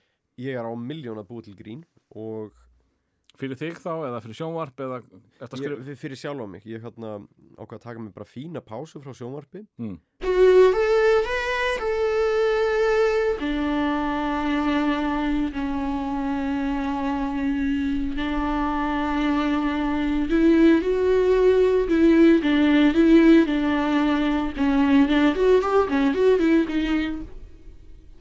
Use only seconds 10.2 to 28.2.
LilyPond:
\new Staff \with { instrumentName = "viola" } { \time 4/4 \tempo 4 = 113 fis'4 a'4 b'4 a'4~ | a'2 d'2~ | d'2 cis'2~ | cis'2. d'4~ |
d'2. e'4 | fis'2 e'4 d'4 | e'4 d'2 cis'4 | d'8 fis'8 g'8 cis'8 fis'8 e'8 dis'4 | }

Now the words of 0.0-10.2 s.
ég er á miljón að búa til grín og fyrir þig þá eða fyrir sjónvarp eða ég, fyrir sjálfa mig ég hérna ákvað að taka mig bara fína pásu frá sjónvarpi mm.